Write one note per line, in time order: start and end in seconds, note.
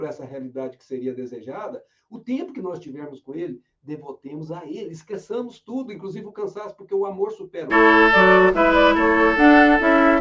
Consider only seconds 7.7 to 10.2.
7.70 8.12 A3
7.70 8.10 E4
7.70 8.52 A4
7.70 8.11 C#5
8.11 8.54 F#3
8.11 8.53 F#4
8.11 8.53 D5
8.53 8.95 G#3
8.53 9.37 E4
8.53 8.94 B4
8.53 8.73 E5
8.73 8.94 D5
8.94 9.37 A3
8.94 10.20 A4
8.94 9.37 C#5
9.37 9.79 D4
9.37 9.79 F#5
9.79 10.21 C#4
9.79 10.21 E4
9.79 10.21 E5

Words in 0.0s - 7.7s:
para essa realidade que seria desejada. O tempo que nós tivermos com ele, devotemos a ele, esqueçamos tudo, inclusive o cansaço, porque o amor supera